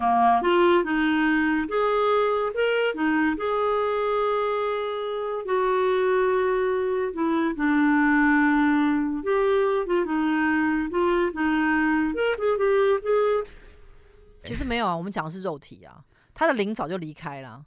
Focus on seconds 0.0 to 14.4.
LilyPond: \new Staff \with { instrumentName = "clarinet" } { \time 4/4 \tempo 4 = 143 ais4 f'4 dis'2 | gis'2 ais'4 dis'4 | gis'1~ | gis'4 fis'2.~ |
fis'4 e'4 d'2~ | d'2 g'4. f'8 | dis'2 f'4 dis'4~ | dis'4 ais'8 gis'8 g'4 gis'4 | }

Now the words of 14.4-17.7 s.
其实没有啊，我们讲的是肉体啊，他的灵早就离开了。